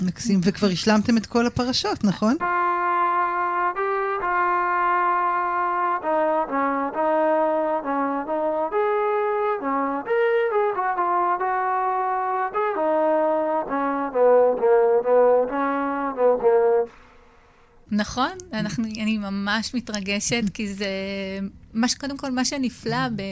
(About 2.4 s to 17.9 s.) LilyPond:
\new Staff \with { instrumentName = "trombone" } { \time 4/4 \tempo 4 = 133 f'2. g'4 | f'1 | dis'4 cis'4 dis'2 | cis'4 dis'4 gis'2 |
cis'4 ais'4 gis'8 fis'8 f'4 | fis'2~ fis'8 gis'8 dis'4~ | dis'4 cis'4 b4 ais4 | b4 cis'4. b8 ais4 | }